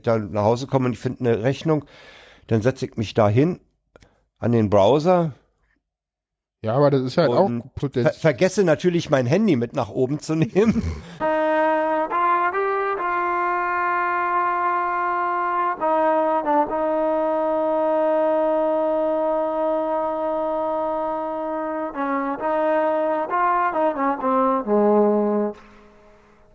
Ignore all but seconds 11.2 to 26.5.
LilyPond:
\new Staff \with { instrumentName = "trombone" } { \time 4/4 \tempo 4 = 134 dis'2 f'4 g'4 | f'1~ | f'2~ f'16 dis'4. d'16~ | d'16 dis'2.~ dis'8.~ |
dis'1~ | dis'1 | cis'4 dis'2 f'4 | dis'8 cis'8 c'4 gis2 | }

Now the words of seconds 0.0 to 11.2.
da nach Hause komme und ich finde eine Rechnung, dann setze ich mich da hin an den Browser, ja, aber das ist halt auch Und ver vergesse natürlich mein Handy mit nach oben zu nehmen,